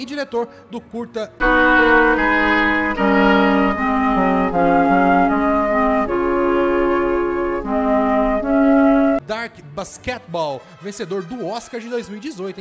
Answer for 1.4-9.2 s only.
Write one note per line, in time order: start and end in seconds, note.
1.40 1.77 B3
1.40 2.94 D#4
1.40 2.16 F#4
1.40 2.95 B4
1.77 2.16 A#3
2.16 2.94 G#3
2.16 2.94 G#4
2.95 3.75 G3
2.95 3.74 C#4
2.95 3.73 A#4
2.95 4.51 D#5
3.73 4.14 G#3
3.73 4.52 C4
3.73 9.19 G#4
4.15 4.51 F#3
4.51 4.88 F3
4.51 5.69 C#4
4.51 5.28 F5
4.88 5.27 F#3
5.28 6.07 G#3
5.28 6.06 D#5
5.69 6.07 C4
6.07 7.62 C#3
6.07 7.62 F4
6.07 7.63 C#5
7.62 8.40 G#3
7.62 8.40 C4
7.62 8.42 D#5
8.40 9.18 C#4
8.40 9.19 E5